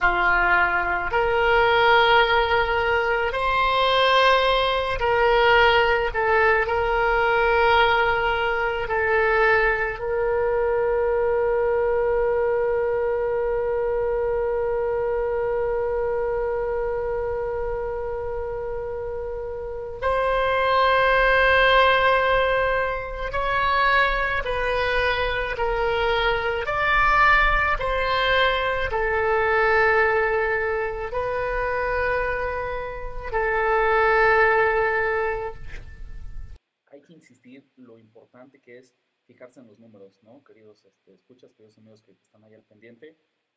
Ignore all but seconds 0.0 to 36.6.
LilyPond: \new Staff \with { instrumentName = "oboe" } { \time 4/4 \tempo 4 = 54 f'4 ais'2 c''4~ | c''8 ais'4 a'8 ais'2 | a'4 ais'2.~ | ais'1~ |
ais'2 c''2~ | c''4 cis''4 b'4 ais'4 | d''4 c''4 a'2 | b'2 a'2 | }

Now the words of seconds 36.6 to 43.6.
hay que insistir lo importante que es fijarse en los números, ¿no? Queridos este, escuchas, queridos amigos que están ahí al pendiente.